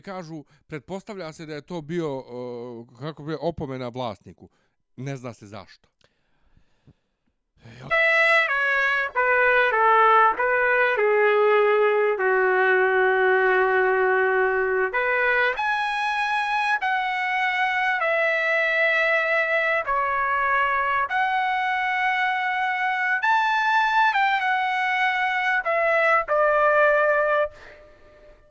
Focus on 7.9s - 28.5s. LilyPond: \new Staff \with { instrumentName = "trumpet" } { \time 4/4 \tempo 4 = 98 e''4 cis''4 b'4 a'4 | b'4 gis'2 fis'4~ | fis'2.~ fis'8 b'8~ | b'8 gis''2 fis''4.~ |
fis''8 e''2. cis''8~ | cis''4. fis''2~ fis''8~ | fis''4 a''4. g''8 fis''4~ | fis''4 e''4 d''2 | }